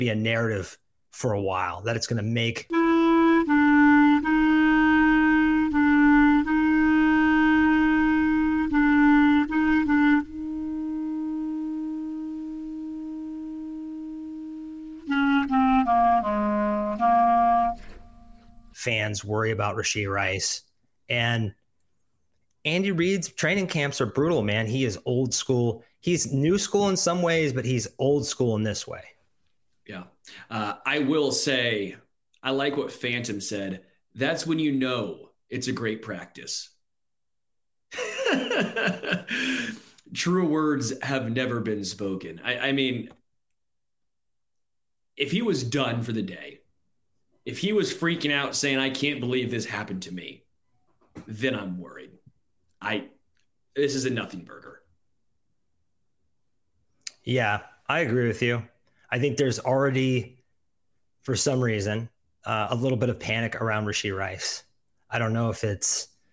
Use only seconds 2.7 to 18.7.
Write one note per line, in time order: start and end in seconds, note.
2.70 3.45 E4
3.46 4.21 D4
4.22 5.71 D#4
5.71 6.44 D4
6.44 8.69 D#4
8.70 9.45 D4
9.48 9.85 D#4
9.85 10.21 D4
10.21 15.07 D#4
15.07 15.45 C#4
15.48 15.85 C4
15.85 16.21 A#3
16.21 16.96 G#3
16.98 17.73 A#3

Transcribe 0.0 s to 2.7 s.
be a narrative for a while, that it's going to make